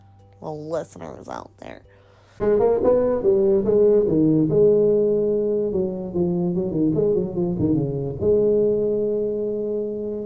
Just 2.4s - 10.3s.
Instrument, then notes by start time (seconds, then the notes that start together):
tuba
2.40 G#3
2.59 A#3
2.83 B3
3.23 G3
3.64 G#3
4.07 D#3
4.50 G#3
5.72 F#3
6.14 F3
6.54 F#3
6.71 D#3
6.94 G#3
7.14 F#3
7.35 F3
7.59 D#3
7.74 C#3
8.20 G#3